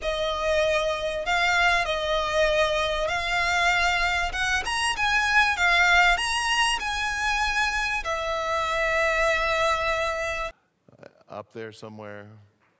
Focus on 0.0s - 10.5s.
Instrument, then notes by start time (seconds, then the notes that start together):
violin
0.02 D#5
1.25 F5
1.85 D#5
3.08 F5
4.32 F#5
4.65 A#5
4.96 G#5
5.57 F5
6.17 A#5
6.79 G#5
8.04 E5